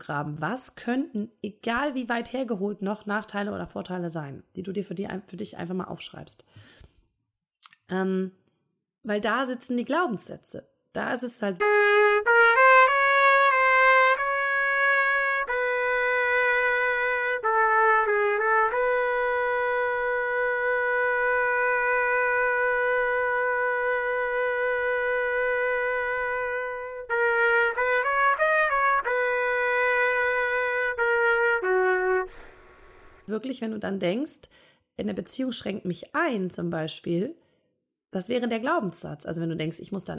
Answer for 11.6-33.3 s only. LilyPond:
\new Staff \with { instrumentName = "trumpet" } { \time 4/4 \tempo 4 = 93 gis'4 ais'8 c''8 cis''4 c''4 | cis''2 b'2~ | b'4 a'4 gis'8 a'8 b'4~ | b'1~ |
b'1~ | b'1 | ais'4 b'8 cis''8 dis''8 cis''8 b'4~ | b'2 ais'4 fis'4 | }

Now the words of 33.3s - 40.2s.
wirklich, wenn du dann denkst, in der Beziehung schränkt mich ein, zum Beispiel, das wäre der Glaubenssatz. Also wenn du denkst, ich muss dann